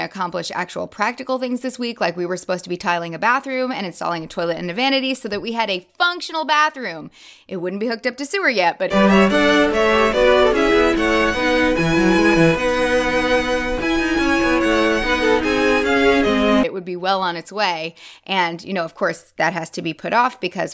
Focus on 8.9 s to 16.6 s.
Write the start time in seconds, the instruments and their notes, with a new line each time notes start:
8.90 cello G3, viola G4, violin B4 D5
9.09 violin C#5 E5
9.29 cello D4, viola A4, violin D5 F#5
9.71 cello A3, violin C#5 E5
9.92 viola G4
10.12 cello B3, viola F#4, violin B4 D5
10.43 violin A4
10.51 cello C#4, viola E4, violin G#4 E5
10.73 cello B3
10.96 cello A3, violin C#5 F#5
11.34 cello B3, viola D#4, violin B4
11.75 cello E3, viola E4, violin G#5
11.97 cello F#3
12.16 cello G#3
12.36 cello E3
12.54 cello B3, viola D#4, violin F#5
13.80 cello E4, viola E4, violin G#5
13.99 cello D#4
14.18 cello C#4, violin C#5
14.42 cello B3
14.60 cello A3, violin F#5
15.01 cello B3, viola D#4, violin B4
15.21 violin A4
15.42 cello C4, violin G#4 G#5
15.83 cello C#4, viola C#4, violin F5
16.22 cello G#3, viola C4, violin D#5